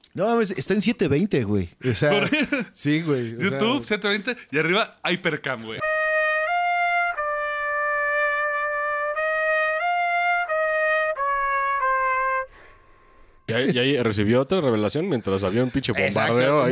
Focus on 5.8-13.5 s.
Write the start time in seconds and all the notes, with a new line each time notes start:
5.80 D#5
6.46 F5
7.16 D5
9.15 D#5
9.79 F5
10.48 D#5
11.16 C#5
11.80 C5